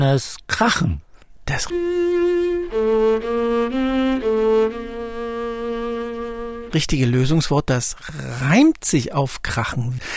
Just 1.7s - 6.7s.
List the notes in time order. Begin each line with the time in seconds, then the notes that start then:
1.70 F4
2.71 A3
3.22 A#3
3.70 C4
4.21 A3
4.70 A#3